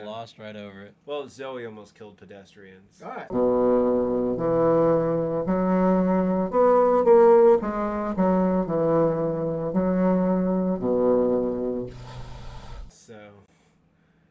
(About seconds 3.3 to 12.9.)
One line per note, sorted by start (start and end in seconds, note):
3.30 4.37 B2
4.37 5.44 E3
5.46 6.50 F#3
6.50 7.04 B3
7.04 7.58 A#3
7.61 8.15 G#3
8.16 8.66 F#3
8.66 9.72 E3
9.72 10.79 F#3
10.79 11.86 B2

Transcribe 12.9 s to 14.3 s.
So